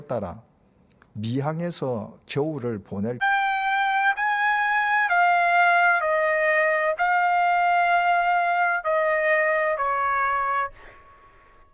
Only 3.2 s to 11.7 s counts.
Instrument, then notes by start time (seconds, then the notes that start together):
trumpet
3.20 G5
4.15 G#5
5.09 F5
6.00 D#5
6.98 F5
8.84 D#5
9.77 C#5